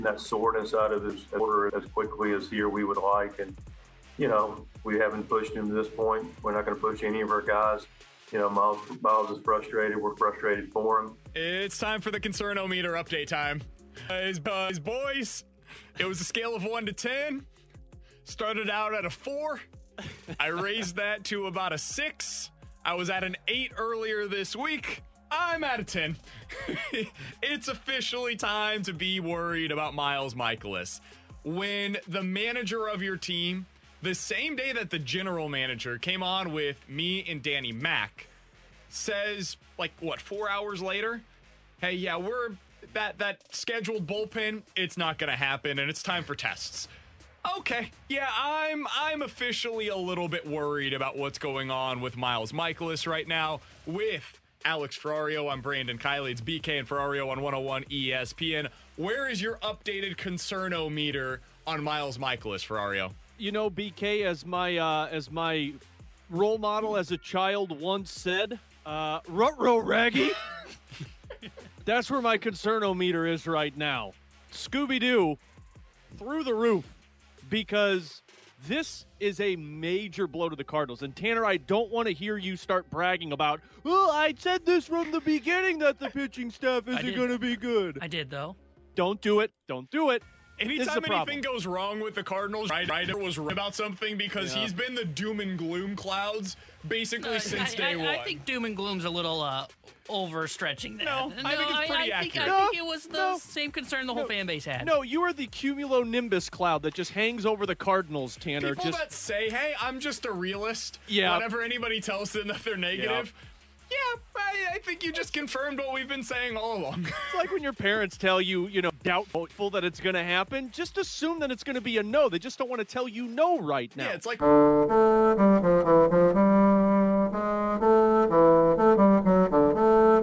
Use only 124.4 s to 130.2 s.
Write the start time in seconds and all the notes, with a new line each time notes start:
124.40 D3
124.88 A3
125.37 G3
125.62 F3
125.84 E3
126.09 F3
126.33 G3
127.31 G#3
127.79 A3
128.29 E3
128.76 A3
128.96 G3
129.25 F#3
129.50 D3
129.74 A3